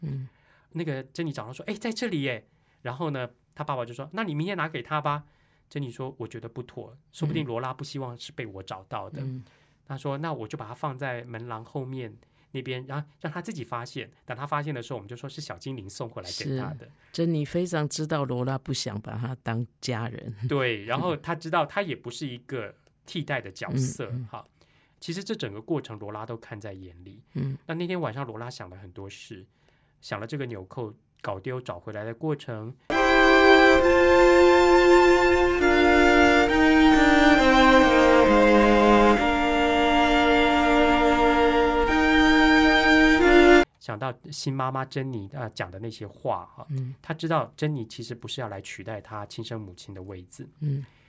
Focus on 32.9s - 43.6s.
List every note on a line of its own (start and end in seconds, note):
32.90 33.80 E4
32.90 33.81 G4
32.90 35.59 C5
32.90 33.80 G5
33.80 35.59 F4
33.80 36.49 F4
33.80 35.60 A5
35.59 36.48 D4
35.59 37.37 A#4
35.59 36.49 F5
36.49 39.17 D#4
36.49 36.94 D#4
36.49 38.28 G5
36.95 37.39 D4
37.37 37.82 C4
37.37 39.16 C5
37.82 38.27 A#3
38.27 39.16 G#3
38.27 41.86 F5
39.18 41.87 A#3
39.18 41.86 D4
39.18 43.64 A#4
41.86 43.19 D#4
41.86 43.22 D#4
41.86 43.20 G5
43.19 43.64 D4
43.19 43.63 F4
43.19 43.64 F5